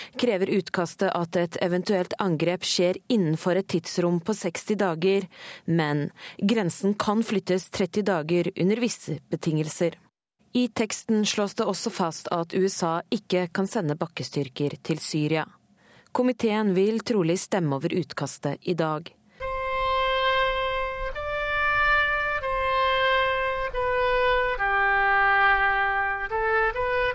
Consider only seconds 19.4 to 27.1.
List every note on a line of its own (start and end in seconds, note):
19.40 21.11 C5
21.15 22.41 D5
22.41 23.70 C5
23.73 24.57 B4
24.57 26.29 G4
26.30 26.72 A4
26.74 27.14 B4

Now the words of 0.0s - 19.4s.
krever utkastet at et eventuelt angrep skjer innenfor et tidsrom på 60 dager, men grensen kan flyttes 30 dager under visse betingelser. I teksten slås det også fast at USA ikke kan sende bakkestyrker til Syria. Komiteen vil trolig stemme over utkastet i dag.